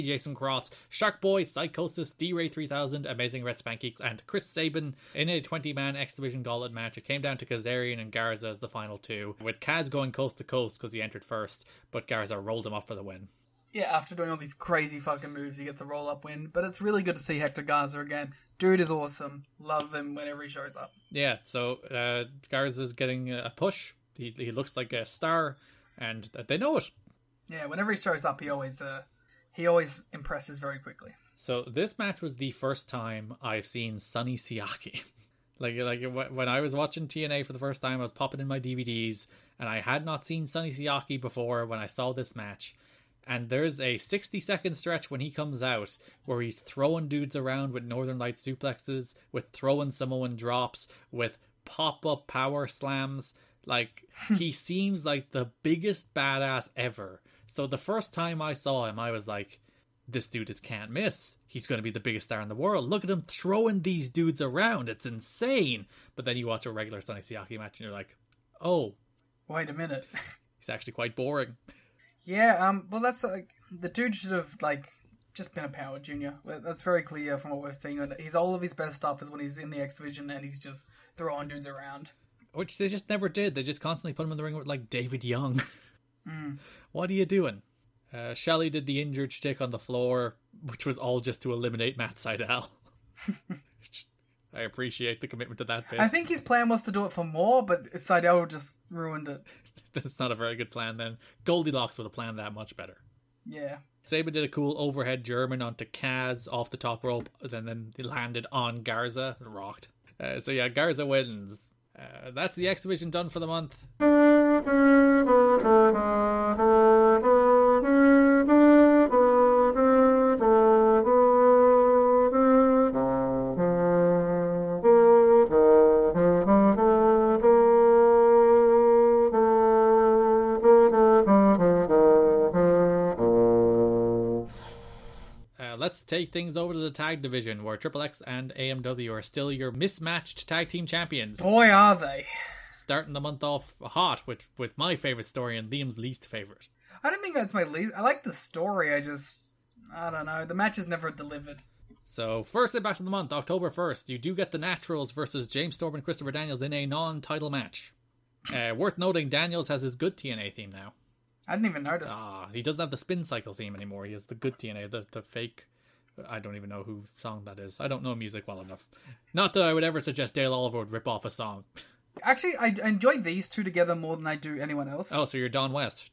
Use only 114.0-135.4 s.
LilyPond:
\new Staff \with { instrumentName = "bassoon" } { \time 4/4 \tempo 4 = 94 d'4 cis'4 b8 a8 gis4 | a4 b4 cis'4 d'4 | b4 c'4 a4 b4~ | b4 c'4 c4 f4~ |
f4 ais4 dis4 f8 g8 | a4 ais2. | a2 ais8 a8 g8 f8 | dis4 f4 ais,2 | }